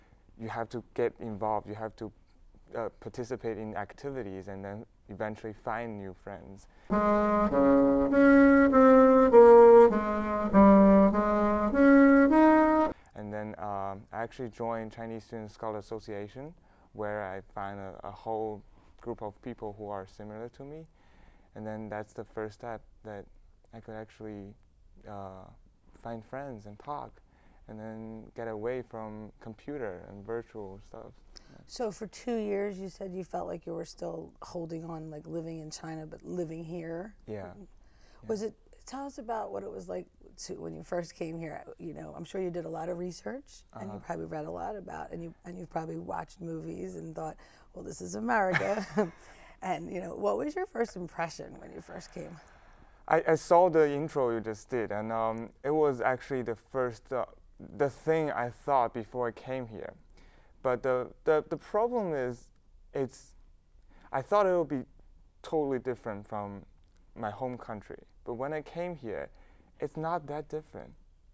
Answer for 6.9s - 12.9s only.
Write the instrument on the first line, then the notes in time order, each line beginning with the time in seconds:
bassoon
6.90 G#3
7.49 C#3
8.10 C#4
8.71 C4
9.31 A#3
9.89 G#3
10.52 G3
11.11 G#3
11.71 C#4
12.29 D#4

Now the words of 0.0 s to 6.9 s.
you have to get involved, you have to uh, participate in activities and then eventually find new friends.